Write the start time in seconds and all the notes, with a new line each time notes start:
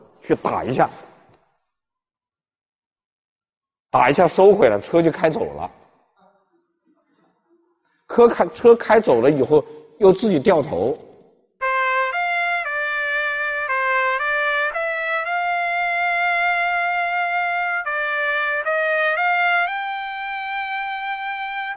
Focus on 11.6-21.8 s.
11.61 C5
12.12 F5
12.64 D5
13.68 C5
14.19 D5
14.73 E5
15.25 F5
17.85 D5
18.64 D#5
19.17 F5
19.67 G5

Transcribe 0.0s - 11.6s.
去打一下，打一下收回来，车就开走了。车开车开走了以后，又自己掉头，